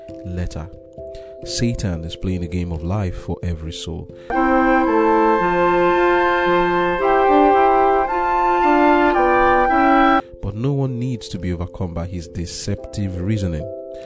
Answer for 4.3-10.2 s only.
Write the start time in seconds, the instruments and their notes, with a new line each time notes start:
4.30 bassoon C4, clarinet E4, oboe C5, flute G5
4.85 bassoon A3, flute A5
5.38 bassoon F3, clarinet F4
5.92 bassoon F4
6.45 bassoon F3
6.97 bassoon E4, clarinet G4, flute G5
7.28 bassoon D4
7.53 bassoon E4
8.07 bassoon F4, clarinet F4, flute A5
8.61 bassoon D4, oboe F5
9.13 bassoon B3, oboe D5, flute G5
9.67 bassoon C#4, clarinet E4, oboe E5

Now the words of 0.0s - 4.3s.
letter. Satan is playing a game of life for every soul,